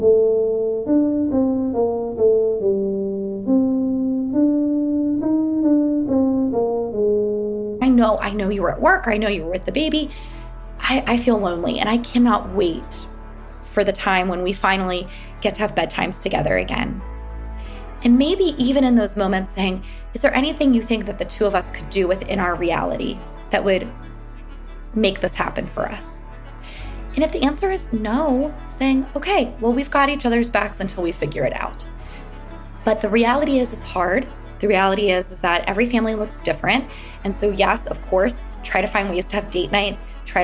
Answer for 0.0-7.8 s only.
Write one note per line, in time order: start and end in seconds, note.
0.00 0.86 A3
0.86 1.29 D4
1.31 1.73 C4
1.73 2.17 A#3
2.17 2.60 A3
2.60 3.46 G3
3.46 4.33 C4
4.33 5.20 D4
5.21 5.62 D#4
5.62 6.06 D4
6.08 6.51 C4
6.52 6.92 A#3
6.92 7.79 G#3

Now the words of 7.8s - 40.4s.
I know, I know you were at work or I know you were with the baby. I, I feel lonely and I cannot wait for the time when we finally get to have bedtimes together again. And maybe even in those moments saying, is there anything you think that the two of us could do within our reality that would make this happen for us? And if the answer is no, saying, okay, well, we've got each other's backs until we figure it out. But the reality is, it's hard The reality is, is that every family looks different. And so, yes, of course, try to find ways to have date nights, try